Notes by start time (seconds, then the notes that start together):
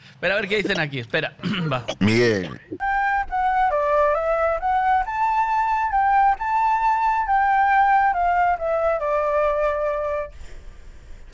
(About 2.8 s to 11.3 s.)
2.80 G5
3.29 F#5
3.70 D5
4.14 E5
4.59 F#5
5.05 A5
5.91 G5
6.39 A5
7.26 G5
8.13 F5
8.58 E5
8.99 D5